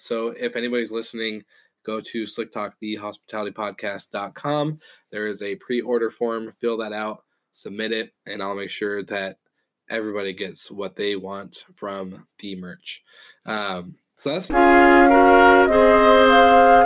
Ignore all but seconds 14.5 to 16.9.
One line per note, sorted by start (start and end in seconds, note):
14.50 15.67 C#4
14.50 15.10 F4
14.50 15.09 G#4
14.50 15.65 F5
15.09 15.69 F#4
15.09 15.68 A#4
15.65 16.85 C4
15.65 16.85 G#4
15.65 16.85 C5
15.65 16.24 D#5
16.29 16.85 F5